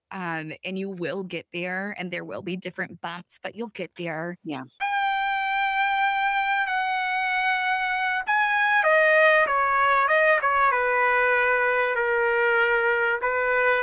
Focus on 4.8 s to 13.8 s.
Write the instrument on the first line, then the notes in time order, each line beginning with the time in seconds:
trumpet
4.80 G5
6.66 F#5
8.26 G#5
8.83 D#5
9.46 C#5
10.08 D#5
10.41 C#5
10.71 B4
11.95 A#4
13.21 B4